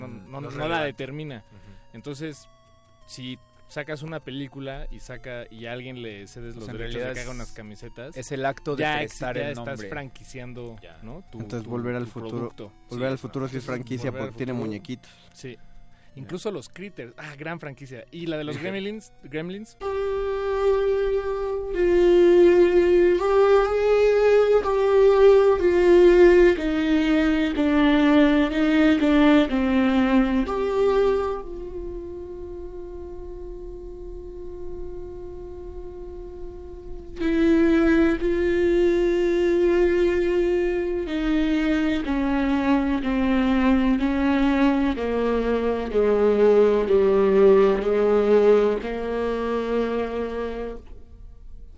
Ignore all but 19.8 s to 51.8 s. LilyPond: \new Staff \with { instrumentName = "viola" } { \time 4/4 \tempo 4 = 62 g'2 f'4. g'8 | gis'4 g'4 f'4 dis'4 | d'4 dis'8 d'8 c'4 g'4 | f'1~ |
f'2 e'4 f'4~ | f'2 dis'4 cis'4 | c'4 cis'4 ais4 gis4 | g4 gis4 ais2 | }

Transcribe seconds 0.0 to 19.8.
no, Mm, no- no la determina. Entonces, si sacas una película y saca y a alguien le cedes los sea, en derechos de que haga es- unas camisetas, Es el acto de ya, prestar ya el estás nombre. franquiciando, Ya. ¿no? Tu- Entonces, tu- volver al tu futuro. producto. Volver Sí, al futuro sí es franquicia porque tiene muñequitos. Sí. Incluso los Critters. Ah, gran franquicia. Y la de los Gremlins. Gremlins.